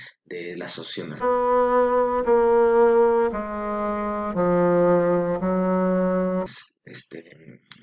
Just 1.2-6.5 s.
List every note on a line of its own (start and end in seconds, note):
1.20 2.23 B3
2.25 3.30 A#3
3.31 4.34 G#3
4.34 5.39 F3
5.40 6.45 F#3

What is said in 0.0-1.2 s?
de las